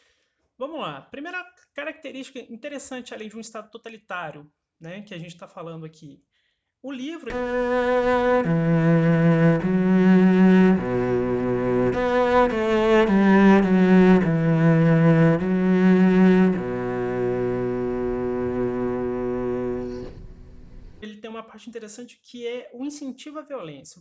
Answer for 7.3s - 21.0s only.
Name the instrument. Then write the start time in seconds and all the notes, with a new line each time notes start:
cello
7.30 B3
8.44 E3
9.62 F#3
10.78 B2
11.93 B3
12.50 A3
13.07 G3
13.63 F#3
14.24 E3
15.39 F#3
16.56 B2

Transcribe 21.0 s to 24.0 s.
ele tem uma parte interessante que é o incentivo à violência.